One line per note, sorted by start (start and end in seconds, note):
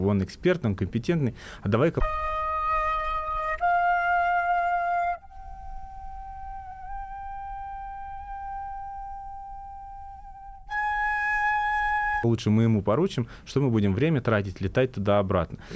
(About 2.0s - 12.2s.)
2.00 3.58 D#5
3.60 5.16 F5
5.16 10.68 G5
10.68 12.23 G#5